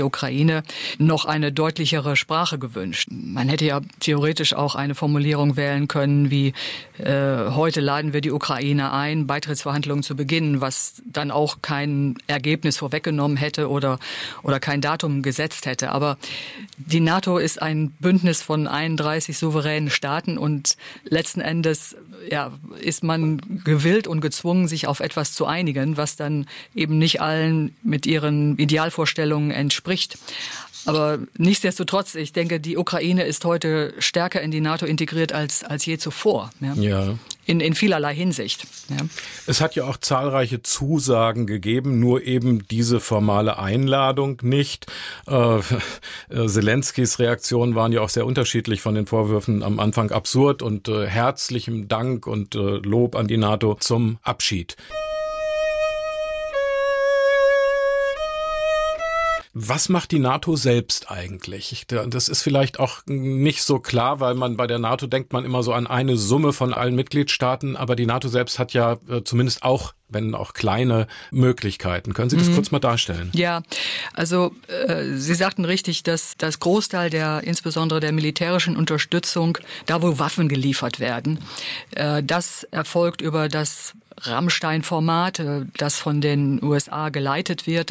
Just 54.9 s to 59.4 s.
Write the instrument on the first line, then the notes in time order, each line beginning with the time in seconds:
violin
54.90 D#5
56.53 C#5
58.16 D#5
58.98 E5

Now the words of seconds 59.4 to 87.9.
Was macht die NATO selbst eigentlich? Das ist vielleicht auch nicht so klar, weil man bei der NATO denkt man immer so an eine Summe von allen Mitgliedstaaten, aber die NATO selbst hat ja äh, zumindest auch wenn auch kleine Möglichkeiten. Können Sie das mhm. kurz mal darstellen? Ja, also äh, Sie sagten richtig, dass das Großteil der, insbesondere der militärischen Unterstützung, da wo Waffen geliefert werden, äh, das erfolgt über das Rammstein-Format, äh, das von den USA geleitet wird.